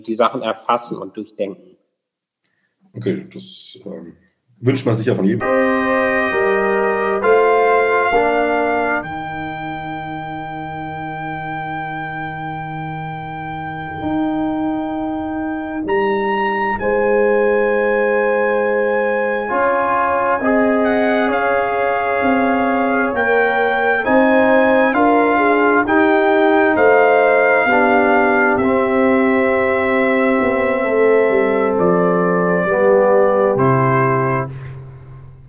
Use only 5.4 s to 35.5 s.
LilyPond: <<
  \new Staff \with { instrumentName = "trumpet" } { \time 4/4 \tempo 4 = 66 dis''2 f''2 | g''1~ | g''2.~ g''8 ais''8~ | ais''8 gis''2.~ gis''8~ |
gis''4 fis''8 f''2 g''8~ | g''8 gis''4 f''4 g''4 f''8~ | f''4. e''2~ e''8~ | e''4 d''2 c''4 | }
  \new Staff \with { instrumentName = "horn" } { \time 4/4 c''4 ais'4 c''4 ais'4~ | ais'1~ | ais'1~ | ais'8 c''2. cis''8~ |
cis''8 dis''4 cis''2~ cis''8~ | cis''8 c''4 ais'8 gis'8 g'4 c''8~ | c''8 g'2.~ g'8 | a'2 g'2 | }
  \new Staff \with { instrumentName = "trombone" } { \time 4/4 g'2 f'4 d'4 | dis'1~ | dis'1~ | dis'2.~ dis'8 f'8~ |
f'8 gis'2. ais'8~ | ais'8 dis'4 f'4 dis'4.~ | dis'8 d'4 c'2~ c'8~ | c'2 b4 e'4 | }
  \new Staff \with { instrumentName = "tuba" } { \time 4/4 c'4 g4 a4 ais4 | dis1~ | dis4. dis'2 g8~ | g8 gis2. cis'8~ |
cis'8 c'4 cis'4 c'4 ais8~ | ais8 c'4 d'4 dis'4 a8~ | a8 b4 c'2 b8 | a8 g8 f4 g4 c4 | }
>>